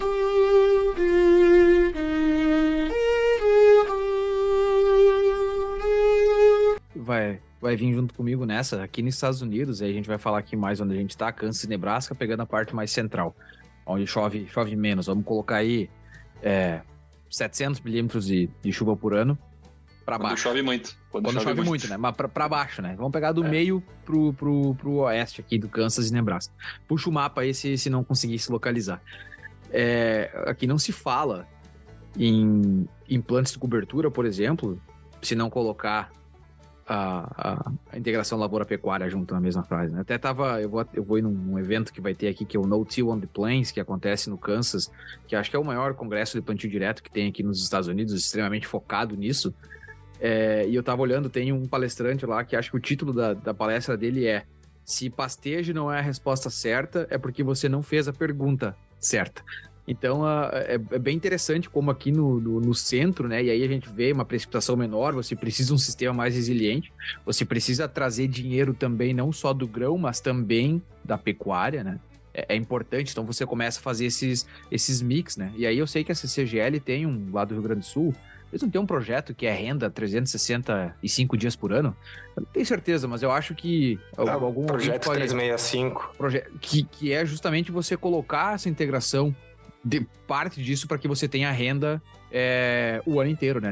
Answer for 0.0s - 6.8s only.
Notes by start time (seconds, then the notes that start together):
0.00 G4
0.96 F4
1.94 D#4
2.90 A#4
3.38 G#4
3.87 G4
5.79 G#4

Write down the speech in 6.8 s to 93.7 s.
vai, vai vir junto comigo nessa, aqui nos Estados Unidos, aí a gente vai falar aqui mais onde a gente está, Kansas e Nebraska, pegando a parte mais central, onde chove, chove menos. Vamos colocar aí é, 700 milímetros de, de chuva por ano para baixo. chove muito. Quando, Quando chove, chove muito. muito. né? Mas para baixo, né? Vamos pegar do é. meio pro, pro, pro oeste aqui do Kansas e Nebraska. Puxa o mapa aí se, se não conseguir se localizar. É, aqui não se fala em implantes de cobertura, por exemplo, se não colocar a, a, a, integração lavoura-pecuária junto na mesma frase. Né? Até tava, eu vou, eu vou ir num, evento que vai ter aqui, que é o No Till on the Plains, que acontece no Kansas, que acho que é o maior congresso de plantio direto que tem aqui nos Estados Unidos, extremamente focado nisso. É, e eu tava olhando, tem um palestrante lá que acho que o título da, da palestra dele é Se pastejo não é a resposta certa, é porque você não fez a pergunta certa. Então uh, é, é, bem interessante como aqui no, no, no, centro, né? E aí a gente vê uma precipitação menor, você precisa um sistema mais resiliente, você precisa trazer dinheiro também, não só do grão, mas também da pecuária, né? É, é importante, então você começa a fazer esses, esses mix, né? E aí eu sei que a CCGL tem um lá do Rio Grande do Sul, eles não têm um projeto que é renda 365 dias por ano? Eu não tenho certeza, mas eu acho que ah, algum projeto pode, 365 proje que, que é justamente você colocar essa integração de parte disso para que você tenha renda é, o ano inteiro, né?